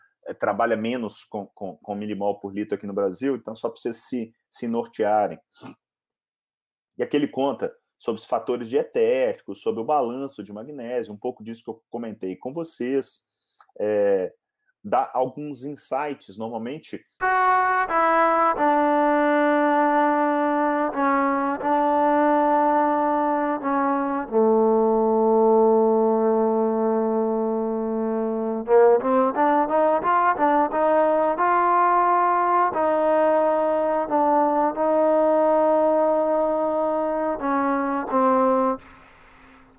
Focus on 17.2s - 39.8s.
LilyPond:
\new Staff \with { instrumentName = "trombone" } { \time 4/4 \tempo 4 = 89 fis'4 e'4 d'2~ | d'4. cis'4 d'4.~ | d'4. cis'4 a4.~ | a1~ |
a4 ais8 c'8 d'8 dis'8 f'8 d'8 | dis'4 f'2 dis'4~ | dis'4 d'4 dis'2~ | dis'2 cis'4 c'4 | }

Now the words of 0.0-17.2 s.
é, trabalha menos com, com, com, milimol por litro aqui no Brasil, então só para vocês se, se nortearem. E aqui ele conta sobre os fatores dietéticos, sobre o balanço de magnésio, um pouco disso que eu comentei com vocês, é, dá alguns insights. Normalmente,